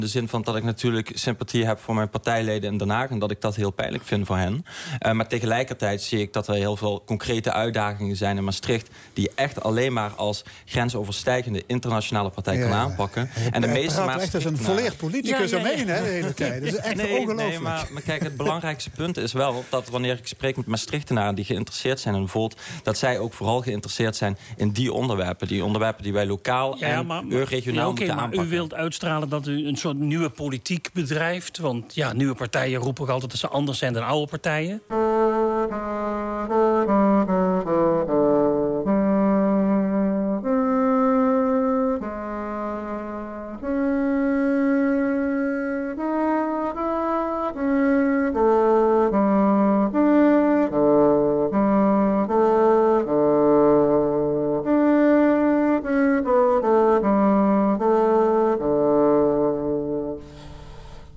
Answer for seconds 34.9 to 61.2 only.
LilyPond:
\new Staff \with { instrumentName = "bassoon" } { \time 4/4 \tempo 4 = 76 a4 gis4 a8 g8 fis8 e8 | d4 g2 c'4~ | c'4 gis2 cis'4~ | cis'2 dis'4 e'4 |
cis'4 a4 g4 d'4 | d4 g4 a4 d4~ | d4 d'4. cis'8 b8 a8 | g4 a4 d2 | }